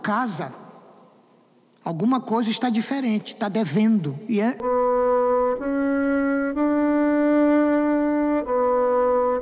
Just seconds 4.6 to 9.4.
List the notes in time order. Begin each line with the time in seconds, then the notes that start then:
4.60 B3
5.59 C#4
6.54 D4
8.45 B3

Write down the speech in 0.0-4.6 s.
casa. Alguma coisa está diferente, está devendo, e, é,